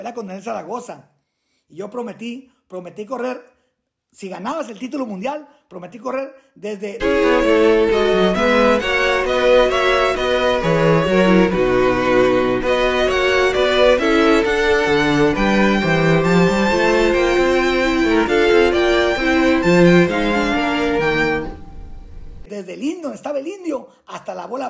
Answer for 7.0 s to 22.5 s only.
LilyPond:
<<
  \new Staff \with { instrumentName = "violin" } { \time 4/4 \tempo 4 = 133 cis''2 dis''4 e''4 | fis''4 dis''4 e''4 dis''4 | cis''2 b'2~ | b'8 dis''4 fis''4 d''4 e''8~ |
e''8 fis''2 g''4.~ | g''8 a''2 g''4.~ | g''4 f''4 g''2 | a''8 g''8 f''2 g''4 | }
  \new Staff \with { instrumentName = "violin" } { \time 4/4 gis'4 a'2 b'4 | cis''4 b'4 cis''4 b'4~ | b'4 ais'4 fis'2~ | fis'8 b'4 cis''4 b'4 a'8~ |
a'2~ a'8 b'4 c''8~ | c''1~ | c''8 ais'8 a'4 d''4 c''4~ | c''2 ais'2 | }
  \new Staff \with { instrumentName = "viola" } { \time 4/4 e'2 fis'4 b4 | fis'1 | gis'4 fis'8 e'8 dis'2~ | dis'8 fis'2. e'8~ |
e'8 d'2. g'8~ | g'4. f'2~ f'8 | e'4 f'2 e'4 | f'4 dis'8 d'4. ais4 | }
  \new Staff \with { instrumentName = "cello" } { \time 4/4 cis'8 b8 a4 gis8 fis8 gis4 | ais4 b4 ais4 b4 | e4 fis4 b,2~ | b,8 b4 ais4 b4 cis'8~ |
cis'8 d'4 d4 g4 e8~ | e8 f8 g8 a4 ais8 c'4~ | c'8 a8 d'8 c'8 ais4 c'4 | f4 gis4 ais4 dis4 | }
>>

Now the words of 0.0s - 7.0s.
pelea con Daniel Zaragoza. Y yo prometí, prometí correr si ganabas el título mundial, prometí correr desde,